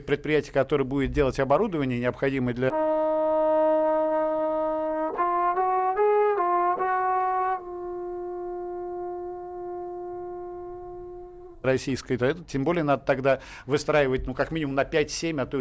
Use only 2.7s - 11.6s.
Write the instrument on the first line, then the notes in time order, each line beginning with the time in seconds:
trombone
2.70 D#4
5.17 F4
5.56 F#4
5.96 G#4
6.36 F4
6.78 F#4
7.59 F4